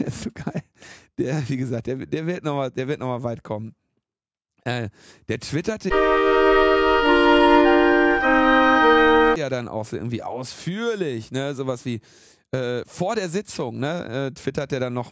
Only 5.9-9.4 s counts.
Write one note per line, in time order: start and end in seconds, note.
5.90 7.02 D#4
5.90 7.03 G4
5.90 8.21 A#4
5.90 7.04 D#5
7.02 8.17 D4
7.02 8.21 F4
7.02 7.62 A#5
7.63 9.36 G5
8.21 8.79 C4
8.21 9.36 D#4
8.21 9.36 D#5
8.81 9.36 A#3